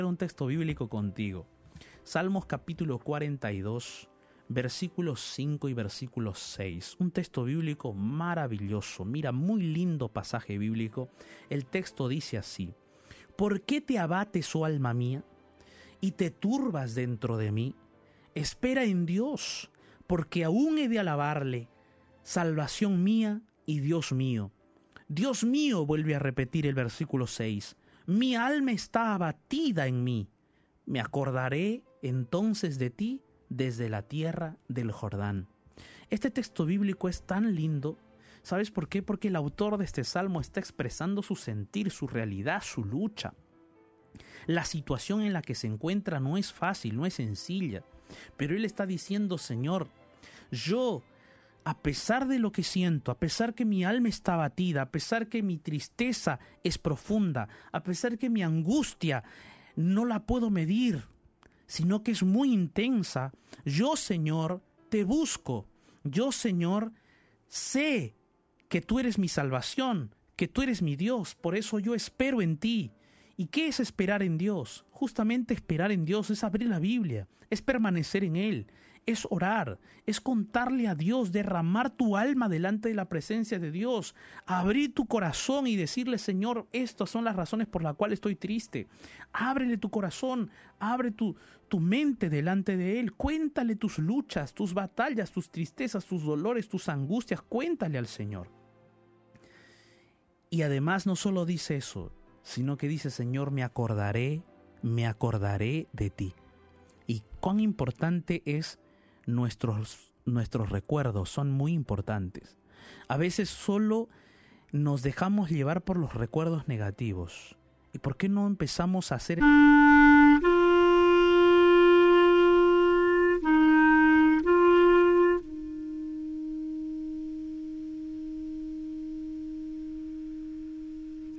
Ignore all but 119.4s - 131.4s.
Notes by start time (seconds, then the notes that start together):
119.40 D4
120.40 F4
123.40 D#4
124.43 F4
125.40 D#4